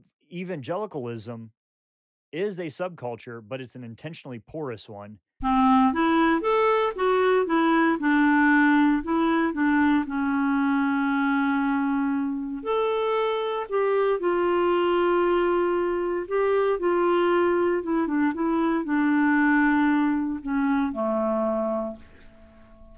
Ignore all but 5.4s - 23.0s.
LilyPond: \new Staff \with { instrumentName = "clarinet" } { \time 4/4 \tempo 4 = 116 c'4 e'4 a'4 fis'4 | e'4 d'2 e'4 | d'4 cis'2.~ | cis'2 a'2 |
g'4 f'2.~ | f'4 g'4 f'2 | e'8 d'8 e'4 d'2~ | d'4 cis'4 a2 | }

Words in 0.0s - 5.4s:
evangelicalism is a subculture, but it's an intentionally porous one